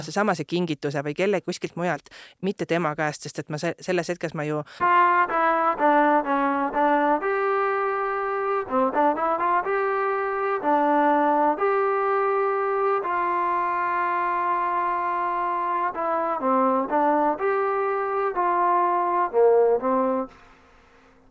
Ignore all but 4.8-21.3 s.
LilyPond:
\new Staff \with { instrumentName = "trombone" } { \time 4/4 \tempo 4 = 124 f'4 e'4 d'4 cis'4 | d'4 g'2. | c'8 d'8 e'8 f'8 g'2 | d'2 g'2~ |
g'4 f'2.~ | f'2. e'4 | c'4 d'4 g'2 | f'2 ais4 c'4 | }